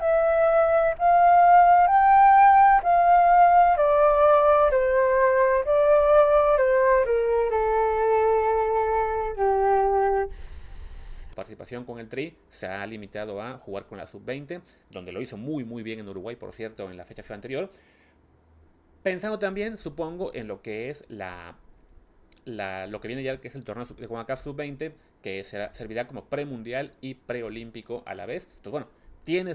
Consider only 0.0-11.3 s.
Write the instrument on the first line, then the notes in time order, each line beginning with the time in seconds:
flute
0.00 E5
0.98 F5
1.87 G5
2.83 F5
3.76 D5
4.70 C5
5.64 D5
6.58 C5
7.05 A#4
7.50 A4
9.36 G4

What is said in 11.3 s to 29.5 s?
participación con el Tri se ha limitado a jugar con la sub-20, donde lo hizo muy muy bien en Uruguay, por cierto, en la fecha anterior. Pensando también, supongo, en lo que es la, lo que viene ya, que es el torneo de CONCACAF Sub-20, que servirá como premundial y preolímpico a la vez. Entonces, bueno, tiene